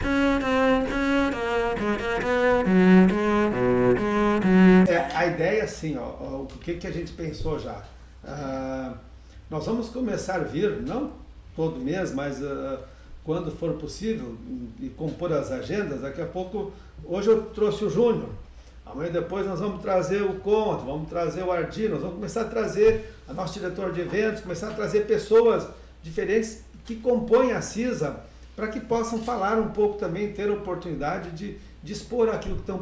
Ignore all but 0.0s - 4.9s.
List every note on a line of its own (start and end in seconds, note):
0.03 0.41 C#4
0.41 0.85 C4
0.90 1.32 C#4
1.32 1.76 A#3
1.79 1.99 G#3
1.99 2.21 A#3
2.21 2.65 B3
2.65 3.09 F#3
3.10 3.52 G#3
3.52 3.96 B2
3.98 4.42 G#3
4.43 4.86 F#3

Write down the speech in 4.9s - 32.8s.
É, né? A ideia, assim, ó, ó, o que, que a gente pensou já? Uh, nós vamos começar a vir, não todo mês, mas uh, quando for possível, e compor as agendas. Daqui a pouco, hoje eu trouxe o Júnior, amanhã depois nós vamos trazer o Conto, vamos trazer o Ardi, nós vamos começar a trazer a nosso diretor de eventos, começar a trazer pessoas diferentes que compõem a CISA, para que possam falar um pouco também, ter oportunidade de, de expor aquilo que estão